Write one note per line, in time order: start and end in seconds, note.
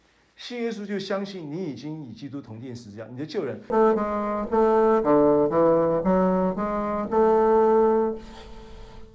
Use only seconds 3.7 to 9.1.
3.70 3.94 A3
3.94 4.47 G#3
4.50 5.03 A3
5.03 5.49 D3
5.49 6.01 E3
6.04 6.55 F#3
6.55 7.07 G#3
7.10 8.14 A3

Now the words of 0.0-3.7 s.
信耶稣就相信你已经与基督同定十字架，你的旧人。